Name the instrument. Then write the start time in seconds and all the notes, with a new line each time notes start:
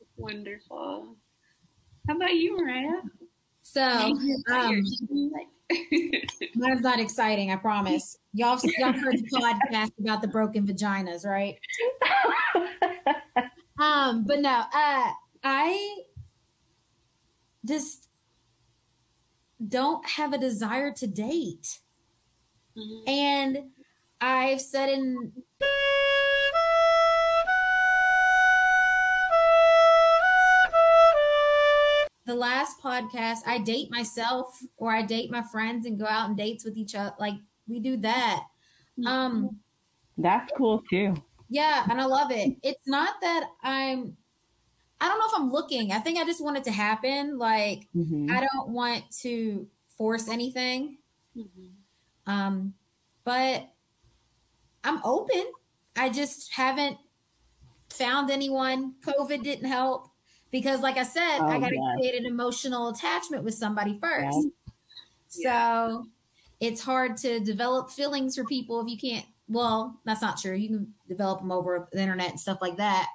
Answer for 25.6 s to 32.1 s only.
clarinet
25.61 C#5
26.52 E5
27.45 F#5
29.29 E5
30.20 F#5
30.71 E5
31.13 D5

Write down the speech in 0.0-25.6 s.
Wonderful. How about you, Mariah? So, um, mine's not exciting, I promise. Y'all, y'all heard the podcast about the broken vaginas, right? um, but no, uh, I just don't have a desire to date. Mm-hmm. And I've said in